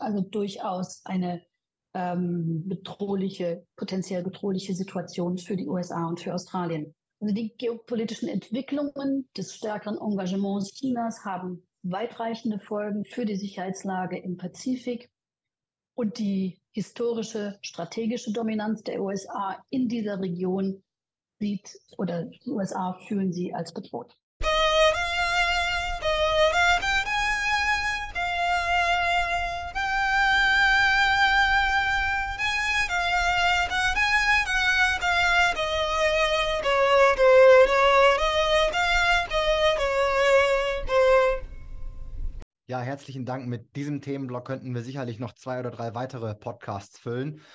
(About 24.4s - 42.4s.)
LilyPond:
\new Staff \with { instrumentName = "violin" } { \time 4/4 \tempo 4 = 113 dis''4 f''2 dis''4 | f''8 g''8 gis''2 f''4~ | f''2 g''2~ | g''2. gis''4 |
f''4. fis''8 gis''4 fis''4 | f''4 dis''2 cis''4 | c''4 cis''4 dis''4 f''4 | dis''4 cis''2 c''4 | }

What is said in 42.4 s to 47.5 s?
Ja, herzlichen Dank. Mit diesem Themenblock könnten wir sicherlich noch zwei oder drei weitere Podcasts füllen.